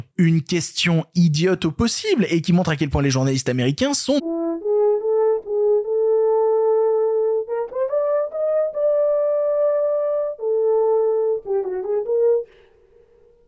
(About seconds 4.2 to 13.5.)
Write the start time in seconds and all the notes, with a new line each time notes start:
4.20 E4
4.61 G#4
5.00 A4
5.45 G#4
5.83 A4
7.47 A#4
7.71 C5
7.89 D5
8.31 D#5
8.73 D5
10.39 A4
11.45 G4
11.64 F#4
11.84 G#4
12.05 A#4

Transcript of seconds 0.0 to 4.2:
Une question idiote au possible et qui montre à quel point les journalistes américains sont